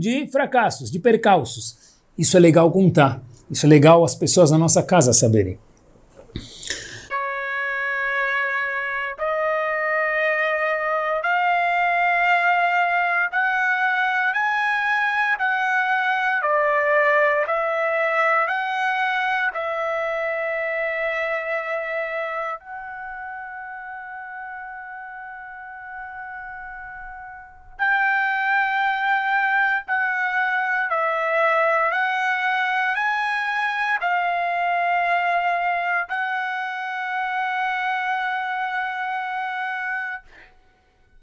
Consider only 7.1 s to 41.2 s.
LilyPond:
\new Staff \with { instrumentName = "trumpet" } { \time 4/4 \tempo 4 = 58 cis''2 dis''2 | f''2 fis''4 gis''4 | fis''4 d''4 e''4 fis''4 | e''2. fis''4~ |
fis''1 | g''2 fis''4 e''4 | fis''4 gis''4 f''2 | fis''1 | }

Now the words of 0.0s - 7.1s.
de fracassos, de percalços. Isso é legal contar. Isso é legal as pessoas na nossa casa saberem.